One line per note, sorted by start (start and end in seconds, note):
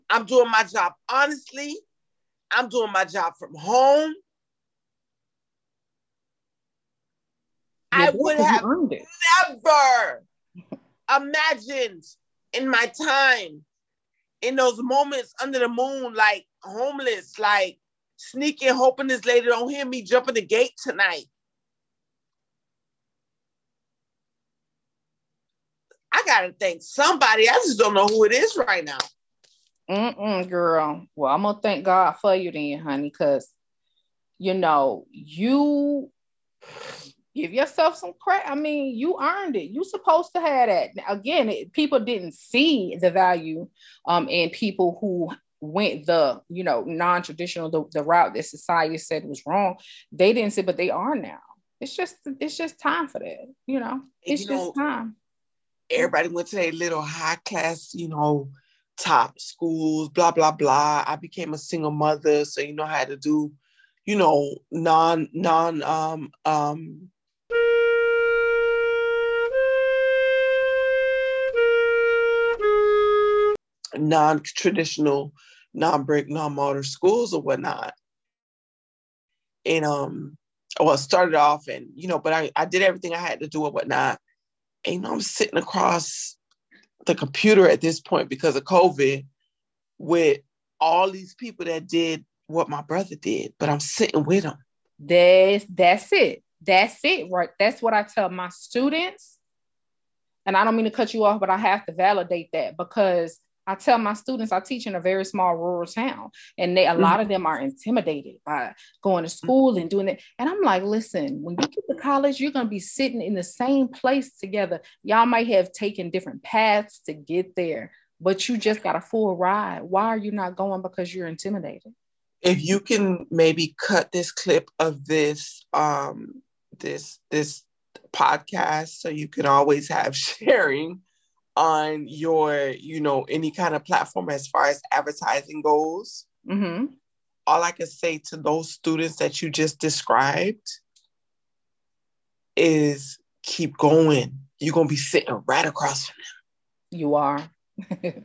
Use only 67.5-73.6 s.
67.50 69.50 A#4
69.50 71.53 C5
71.53 72.55 A#4
72.59 73.56 G#4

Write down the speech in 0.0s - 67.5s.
I'm doing my job honestly. I'm doing my job from home. Yeah, I would have never imagined in my time, in those moments under the moon, like homeless, like sneaking, hoping this lady don't hear me jumping the gate tonight. I gotta thank somebody. I just don't know who it is right now. Mm-mm, girl. Well, I'm gonna thank God for you then, honey, because you know you give yourself some credit. I mean, you earned it. You supposed to have that. Again, it, people didn't see the value um in people who went the you know non-traditional the, the route that society said was wrong. They didn't see, but they are now. It's just it's just time for that. You know, it's you just know, time. Everybody went to a little high class, you know top schools, blah, blah, blah. I became a single mother, so you know I had to do, you know, non, non, um, um,